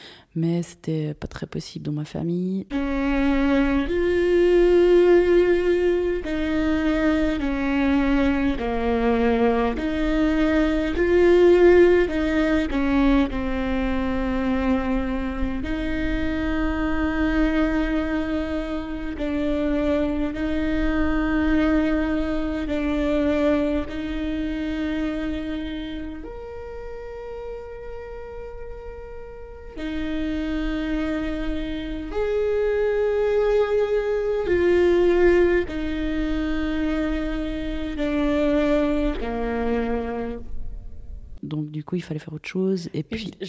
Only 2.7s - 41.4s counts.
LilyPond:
\new Staff \with { instrumentName = "viola" } { \time 4/4 \tempo 4 = 51 cis'4 f'2 dis'4 | cis'4 ais4 dis'4 f'4 | dis'8 cis'8 c'2 dis'4~ | dis'2 d'4 dis'4~ |
dis'4 d'4 dis'2 | ais'2. dis'4~ | dis'4 gis'2 f'4 | dis'2 d'4 ais4 | }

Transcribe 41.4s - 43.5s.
Donc du coup, il fallait faire autre chose. Et puis,